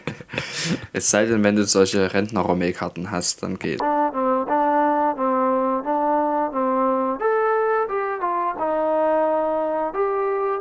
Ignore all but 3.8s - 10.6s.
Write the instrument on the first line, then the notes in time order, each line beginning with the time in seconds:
trombone
3.80 D4
4.12 C4
4.48 D4
5.15 C4
5.83 D4
6.51 C4
7.19 A4
7.88 G4
8.20 F4
8.58 D#4
9.93 G4